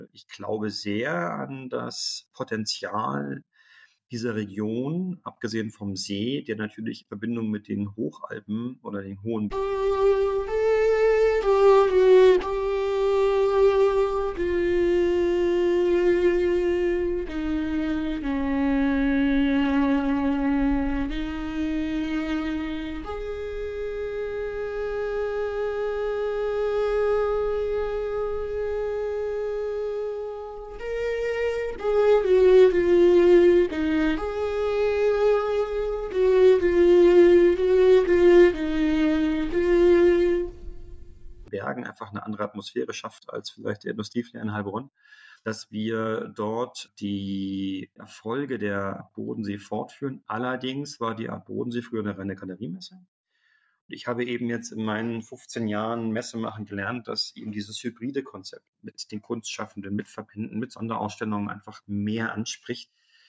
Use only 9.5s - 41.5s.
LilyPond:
\new Staff \with { instrumentName = "viola" } { \time 4/4 \tempo 4 = 62 g'4 a'4 g'8 fis'8 g'4~ | g'4 f'2. | dis'4 cis'2. | dis'2 gis'2~ |
gis'1~ | gis'2 ais'4 gis'8 fis'8 | f'4 dis'8 gis'2 fis'8 | f'4 fis'8 f'8 dis'4 f'4 | }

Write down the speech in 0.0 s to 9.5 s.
ich glaube sehr an das Potenzial dieser Region, abgesehen vom See, der natürlich in Verbindung mit den Hochalpen oder den hohen